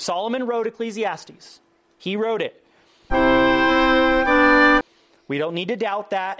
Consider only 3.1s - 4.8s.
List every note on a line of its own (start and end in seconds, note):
3.10 3.66 C3
3.10 4.26 E4
3.10 4.25 C5
3.10 4.81 G5
3.67 4.24 C4
4.24 4.81 B3
4.24 4.81 D4
4.24 4.81 D5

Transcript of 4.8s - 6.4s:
We don't need to doubt that.